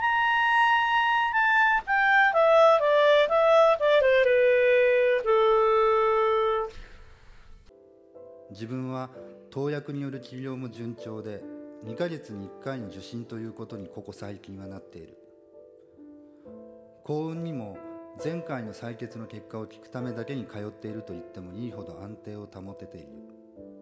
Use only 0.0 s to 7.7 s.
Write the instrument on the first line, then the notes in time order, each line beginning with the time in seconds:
clarinet
0.00 A#5
1.32 A5
1.86 G5
2.33 E5
2.80 D5
3.28 E5
3.79 D5
4.01 C5
4.24 B4
5.24 A4